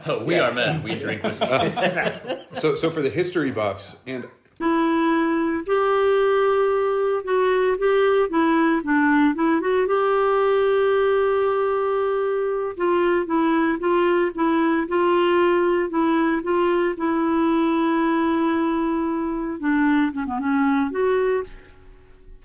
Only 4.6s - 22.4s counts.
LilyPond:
\new Staff \with { instrumentName = "clarinet" } { \time 4/4 \tempo 4 = 114 e'2 g'2~ | g'4 fis'4 g'4 e'4 | d'4 e'8 fis'8 g'2~ | g'2.~ g'8 f'8~ |
f'8 e'4 f'4 e'4 f'8~ | f'4. e'4 f'4 e'8~ | e'1~ | e'8 d'4 cis'16 b16 cis'4 fis'4 | }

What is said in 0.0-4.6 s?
Oh, we yeah. are men. We drink whiskey. so, so for the history buffs, and